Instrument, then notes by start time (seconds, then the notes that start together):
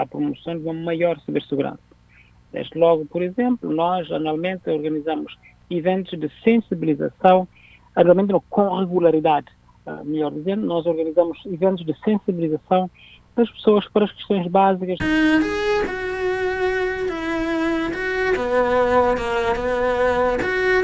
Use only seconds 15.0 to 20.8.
cello
15.00 D#4
15.41 G#4
15.87 F#4
17.09 E4
17.93 F#4
18.36 B3
19.17 A#3
19.55 B3
20.42 F#4